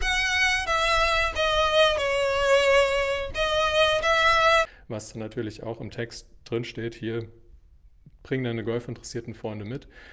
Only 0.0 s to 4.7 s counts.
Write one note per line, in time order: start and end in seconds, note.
0.01 0.66 F#5
0.66 1.32 E5
1.35 1.97 D#5
1.97 3.31 C#5
3.35 4.01 D#5
4.02 4.65 E5